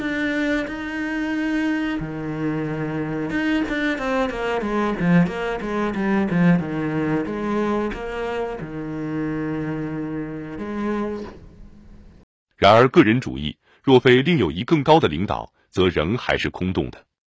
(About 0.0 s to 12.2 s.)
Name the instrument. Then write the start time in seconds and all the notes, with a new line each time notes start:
cello
0.00 D4
0.67 D#4
1.99 D#3
3.30 D#4
3.68 D4
3.98 C4
4.29 A#3
4.61 G#3
4.99 F3
5.27 A#3
5.61 G#3
5.95 G3
6.30 F3
6.59 D#3
7.25 G#3
7.93 A#3
8.60 D#3
10.58 G#3